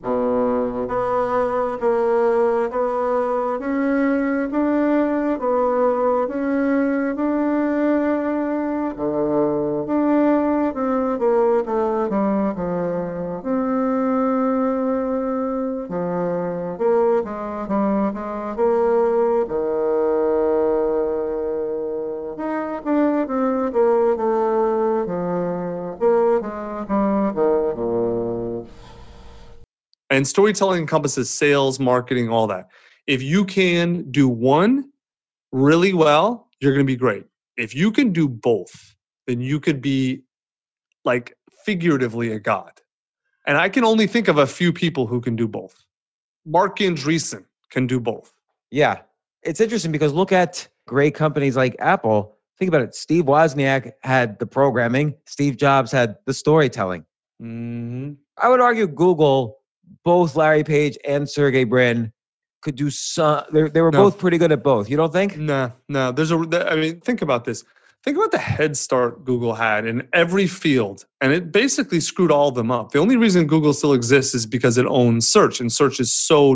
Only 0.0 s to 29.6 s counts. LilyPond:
\new Staff \with { instrumentName = "bassoon" } { \time 4/4 \tempo 4 = 67 b,4 b4 ais4 b4 | cis'4 d'4 b4 cis'4 | d'2 d4 d'4 | c'8 ais8 a8 g8 f4 c'4~ |
c'4.~ c'16 f4 ais8 gis8 g16~ | g16 gis8 ais4 dis2~ dis16~ | dis4 dis'8 d'8 c'8 ais8 a4 | f4 ais8 gis8 g8 dis8 ais,4 | }